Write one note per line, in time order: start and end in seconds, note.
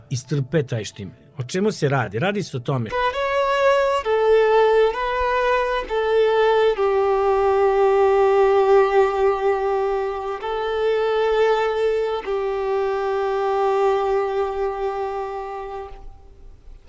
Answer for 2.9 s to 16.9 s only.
2.90 3.13 B4
3.13 4.03 C#5
4.03 4.93 A4
4.93 5.84 B4
5.88 6.76 A4
6.76 10.40 G4
10.40 12.22 A4
12.25 15.88 G4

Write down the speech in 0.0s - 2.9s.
istrpe taj štim. O čemu se radi? Radi se o tome